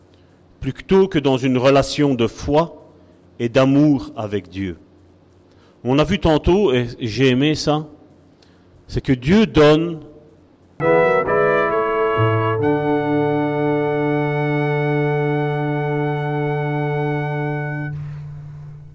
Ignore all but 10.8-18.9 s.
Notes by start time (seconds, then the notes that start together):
10.80 E3 B3 G#4 E5
11.02 F#3 A#4
11.23 G#3 E4 B4 D5
11.70 A3 A4 C#5
12.16 A2
12.59 D3 D4 F#5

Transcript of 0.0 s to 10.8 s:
plutôt que dans une relation de foi et d'amour avec Dieu. On a vu tantôt, et j'ai aimé ça, c'est que Dieu donne